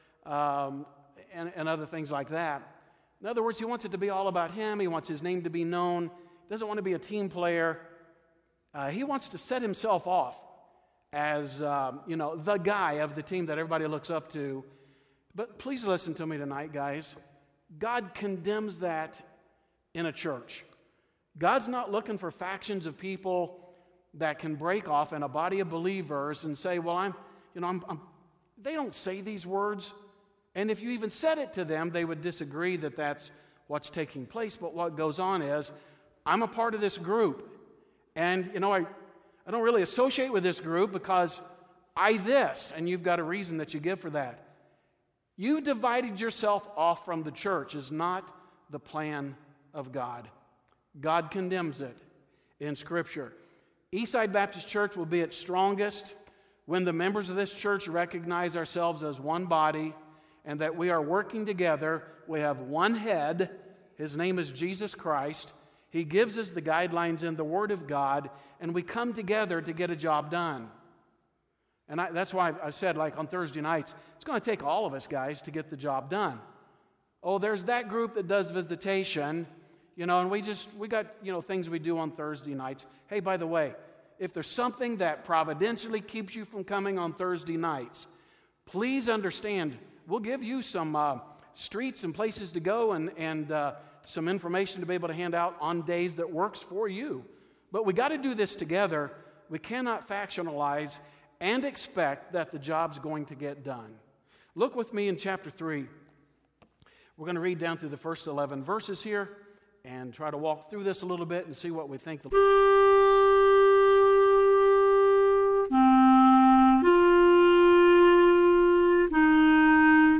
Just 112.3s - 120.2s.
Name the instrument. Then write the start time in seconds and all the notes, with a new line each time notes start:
clarinet
112.32 G4
115.70 C4
116.82 F4
119.10 D#4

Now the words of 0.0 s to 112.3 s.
um, and, and other things like that. In other words, he wants it to be all about him. He wants his name to be known. He doesn't want to be a team player. Uh, he wants to set himself off as, um, you know, the guy of the team that everybody looks up to. But please listen to me tonight, guys. God condemns that in a church. God's not looking for factions of people that can break off in a body of believers and say, well, I'm, you know, I'm, I'm, they don't say these words. And if you even said it to them, they would disagree that that's what's taking place. But what goes on is, I'm a part of this group. And, you know, I, I don't really associate with this group because I this, and you've got a reason that you give for that. You divided yourself off from the church is not the plan of God. God condemns it in Scripture. Eastside Baptist Church will be its strongest when the members of this church recognize ourselves as one body and that we are working together. We have one head. His name is Jesus Christ. He gives us the guidelines in the Word of God, and we come together to get a job done. And I, that's why I said, like on Thursday nights, it's going to take all of us guys to get the job done. Oh, there's that group that does visitation, you know, and we just, we got, you know, things we do on Thursday nights. Hey, by the way, if there's something that providentially keeps you from coming on Thursday nights, please understand, we'll give you some uh, streets and places to go and, and uh, some information to be able to hand out on days that works for you. But we got to do this together. We cannot factionalize and expect that the job's going to get done. Look with me in chapter 3. We're going to read down through the first 11 verses here and try to walk through this a little bit and see what we think the